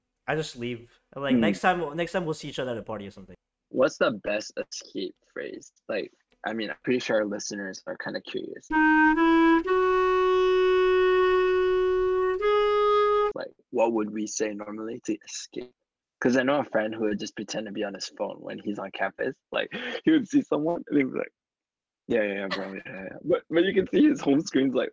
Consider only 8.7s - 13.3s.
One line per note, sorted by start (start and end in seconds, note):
8.70 9.14 D#4
9.14 9.60 E4
9.64 12.39 F#4
12.39 13.31 G#4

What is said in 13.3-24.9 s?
Like, what would we say normally to escape? Because I know a friend who would just pretend to be on his phone when he's on campus. Like, he would see someone and he'd be like, "Yeah, yeah, yeah, bro, yeah, yeah." But but you can see his home screen's like